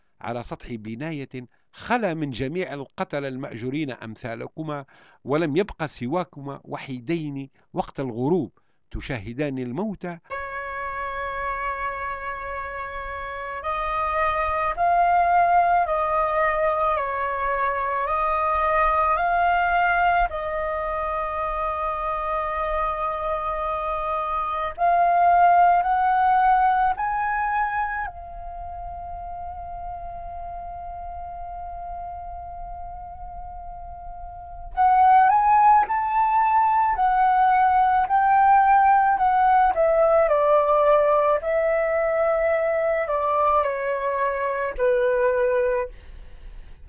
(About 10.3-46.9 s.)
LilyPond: \new Staff \with { instrumentName = "flute" } { \time 4/4 \tempo 4 = 54 cis''2. dis''4 | f''4 dis''4 cis''4 dis''4 | f''4 dis''2.~ | dis''4 f''4 fis''4 gis''4 |
f''1~ | f''2 fis''8 gis''8 a''4 | fis''4 g''4 fis''8 e''8 d''4 | e''4. d''8 cis''4 b'4 | }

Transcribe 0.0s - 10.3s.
على سطح بناية خلا من جميع القتل المأجورين أمثالكما ولم يبق سواكما وحيدين وقت الغروب تشاهدان الموت